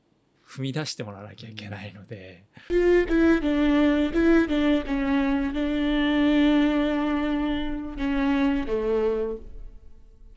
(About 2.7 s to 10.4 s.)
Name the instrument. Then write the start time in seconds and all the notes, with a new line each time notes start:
viola
2.70 F4
3.08 E4
3.41 D4
4.13 E4
4.48 D4
4.86 C#4
5.53 D4
7.97 C#4
8.67 A3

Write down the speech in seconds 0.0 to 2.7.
踏み出してもらわなきゃいけないので、